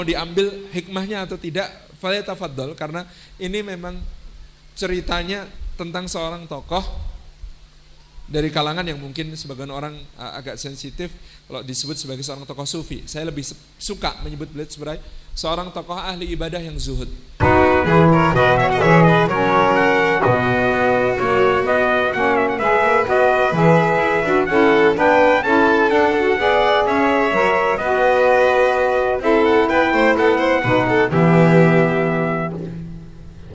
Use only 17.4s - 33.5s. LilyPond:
<<
  \new Staff \with { instrumentName = "trumpet" } { \time 4/4 \tempo 4 = 127 b'4. cis''8 dis''8 e''16 fis''16 e''8 dis''8 | cis''4 fis''4 dis''2 | cis''4 dis''4 fis''8 e''16 fis''16 e''4 | dis''4 e''2 fis''4 |
g''4 a''4 fis''2 | e''2 dis''2~ | dis''4 e''8 fis''8 g''4 fis''4~ | fis''4 e''2. | }
  \new Staff \with { instrumentName = "violin" } { \time 4/4 fis'4 gis'8 ais'8 b'8 cis''16 dis''16 cis''8 b'8 | ais'2 fis'2~ | fis'2. b'4~ | b'2. a'4 |
b'4 a'2 d''4 | cis''2 b'2~ | b'4 a'4 b'8 c''8 a'8 c''8 | b'8 a'8 g'2. | }
  \new Staff \with { instrumentName = "saxophone" } { \time 4/4 dis'4 e'4 fis'4 gis'4 | cis'2 b2 | fis4 b4 cis'4 gis'4 | fis'4 gis'4. fis'8 e'4 |
d'4 e'4 d'8 fis'8 gis'4~ | gis'4 ais'4 fis'2~ | fis'4 e'2. | dis'4 b2. | }
  \new Staff \with { instrumentName = "double bass" } { \time 4/4 b4 e4 b,4 e4 | fis2 b,4 b4 | ais4 b4 ais4 gis8 ais8 | b4 e4 e'8 d'8 cis'4 |
b4 cis'4 d'4 b4 | cis'4 fis4 b2~ | b4 c'4 b8 a8 b4 | b,4 e2. | }
>>